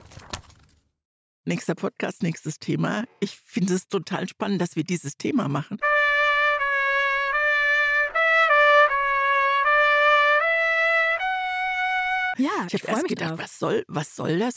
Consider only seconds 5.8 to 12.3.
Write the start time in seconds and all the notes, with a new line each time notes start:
5.81 D5
6.58 C#5
7.32 D5
8.14 E5
8.49 D5
8.88 C#5
9.64 D5
10.40 E5
11.18 F#5